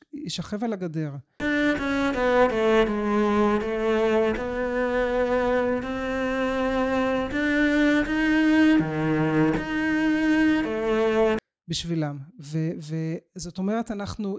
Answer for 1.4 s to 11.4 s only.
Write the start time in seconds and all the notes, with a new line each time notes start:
1.40 D4
1.78 C#4
2.14 B3
2.50 A3
2.87 G#3
3.61 A3
4.36 B3
5.82 C4
7.31 D4
8.05 D#4
8.79 D#3
9.56 D#4
10.64 A3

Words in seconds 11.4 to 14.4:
בשבילם. ו- וזאת אומרת, אנחנו